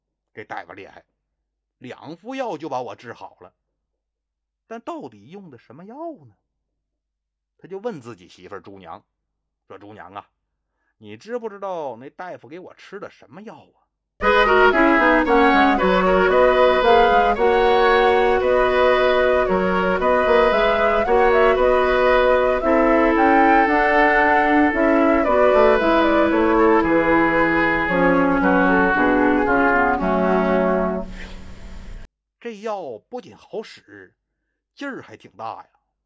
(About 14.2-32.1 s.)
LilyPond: <<
  \new Staff \with { instrumentName = "flute" } { \time 4/4 \tempo 4 = 114 dis''4 e''4 fis''4 cis''4 | dis''4 f''4 fis''2 | dis''2 cis''4 dis''4 | e''4 fis''8 e''8 dis''2 |
e''4 g''4 fis''2 | e''4 d''4 e''8 d''8 cis''4 | b'2 cis''4 b'8 a'8 | gis'2 fis'2 | }
  \new Staff \with { instrumentName = "oboe" } { \time 4/4 b'8 ais'8 gis'4 cis''4 b'8 ais'8 | b'2 cis''2 | b'2 ais'4 b'4~ | b'4 cis''4 b'2 |
a'1~ | a'4 b'2~ b'8 a'8 | gis'2. fis'4~ | fis'4 f'4 cis'2 | }
  \new Staff \with { instrumentName = "clarinet" } { \time 4/4 gis'8 fis'8 e'8 dis'8 cis'4 fis'4~ | fis'4 gis'4 fis'2~ | fis'1 | gis'4 fis'2. |
e'2 d'2 | e'4 fis'4 e'2~ | e'2 cis'2 | d'4 cis'8 b8 a2 | }
  \new Staff \with { instrumentName = "bassoon" } { \time 4/4 gis4 cis'8 b8 ais8 gis8 fis4 | b4 ais8 gis8 ais2 | b2 fis4 b8 ais8 | gis4 ais4 b2 |
c'4 cis'4 d'2 | cis'4 b8 a8 gis4 a4 | e2 f4 fis4 | b,4 cis4 fis2 | }
>>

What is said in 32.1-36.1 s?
这药不仅好使，劲儿还挺大呀！